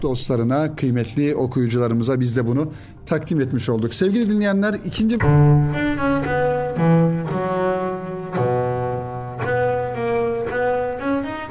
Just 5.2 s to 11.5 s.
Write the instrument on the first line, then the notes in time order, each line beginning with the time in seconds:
double bass
5.21 D3
5.73 D4
5.97 C#4
6.25 B3
6.76 E3
7.31 F#3
8.36 B2
9.44 B3
9.95 A#3
10.50 B3
10.99 C#4
11.24 D#4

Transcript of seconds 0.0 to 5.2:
dostlarına, kıymetli okuyucularımıza biz de bunu takdim etmiş olduk. Sevgili dinleyenler ikinci